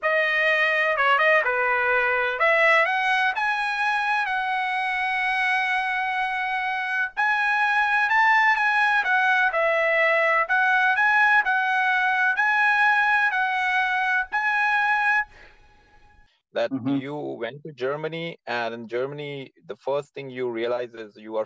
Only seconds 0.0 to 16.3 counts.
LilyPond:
\new Staff \with { instrumentName = "trumpet" } { \time 4/4 \tempo 4 = 126 dis''2 cis''8 dis''8 b'4~ | b'4 e''4 fis''4 gis''4~ | gis''4 fis''2.~ | fis''2. gis''4~ |
gis''4 a''4 gis''4 fis''4 | e''2 fis''4 gis''4 | fis''2 gis''2 | fis''2 gis''2 | }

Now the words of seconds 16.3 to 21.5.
that mm-hmm. you went to Germany and in Germany the first thing you realize is you are